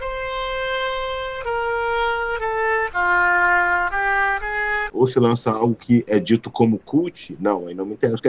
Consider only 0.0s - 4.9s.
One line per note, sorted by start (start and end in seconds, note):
0.00 1.44 C5
1.44 2.39 A#4
2.39 2.88 A4
2.93 3.91 F4
3.91 4.40 G4
4.40 4.90 G#4